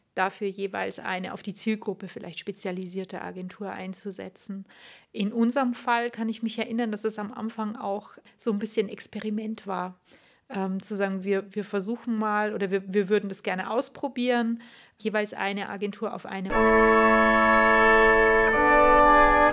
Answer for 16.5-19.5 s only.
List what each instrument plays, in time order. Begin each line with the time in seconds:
16.50 double bass A3, trombone E4, oboe A4 C#5
18.51 double bass B3, trombone D4, oboe D5
19.04 oboe G#4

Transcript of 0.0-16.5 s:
dafür jeweils eine auf die Zielgruppe vielleicht spezialisierte Agentur einzusetzen. In unserem Fall kann ich mich erinnern, dass es am Anfang auch so ein bisschen Experiment war ähm, zu sagen, wir, wir versuchen mal oder wir, wir würden das gerne ausprobieren, jeweils eine Agentur auf eine